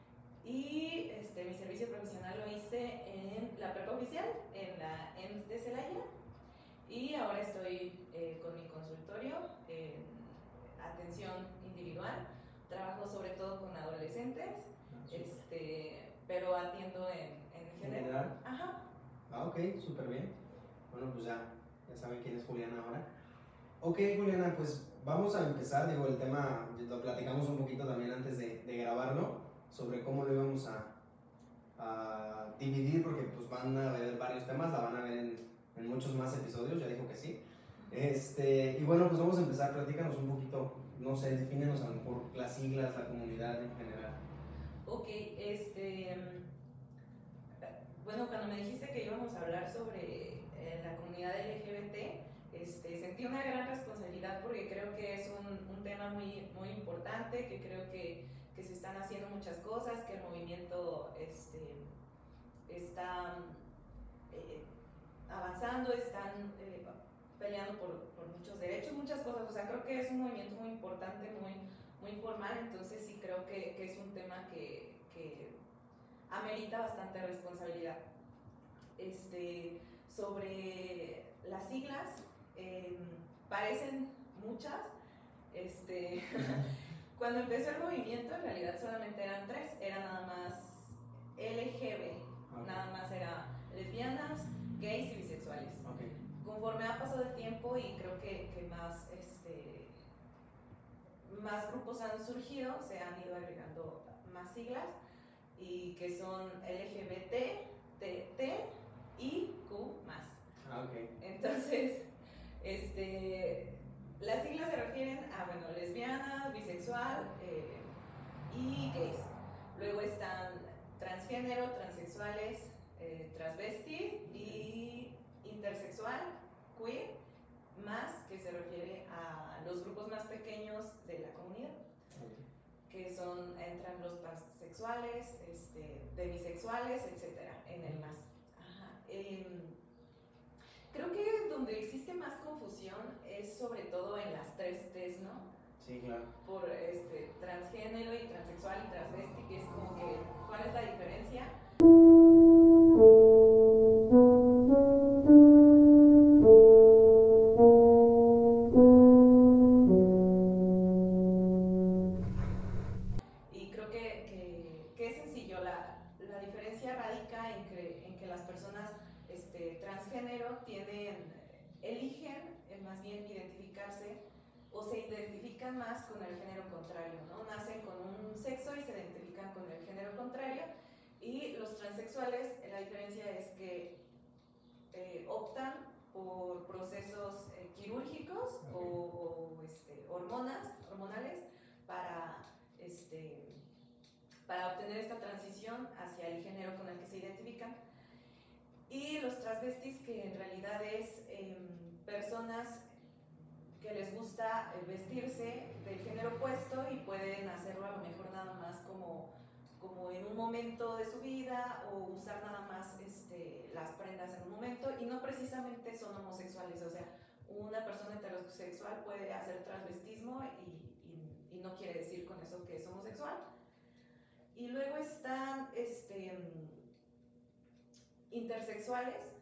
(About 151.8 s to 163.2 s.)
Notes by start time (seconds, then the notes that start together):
151.80 E4
152.95 A3
154.10 B3
154.67 C#4
155.26 D4
156.42 A3
157.56 A#3
158.74 B3
159.87 F#3